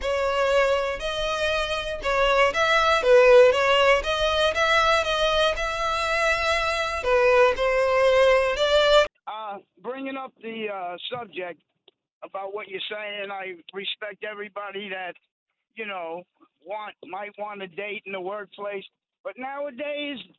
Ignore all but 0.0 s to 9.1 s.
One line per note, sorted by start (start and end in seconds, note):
0.01 0.99 C#5
0.99 2.00 D#5
2.02 2.53 C#5
2.53 3.03 E5
3.03 3.52 B4
3.52 4.02 C#5
4.03 4.54 D#5
4.54 5.04 E5
5.04 5.54 D#5
5.56 7.03 E5
7.03 7.54 B4
7.56 8.56 C5
8.56 9.06 D5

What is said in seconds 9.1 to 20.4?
uh, bringing up the uh, subject about what you're saying, I respect everybody that you know want might want to date in the workplace, but nowadays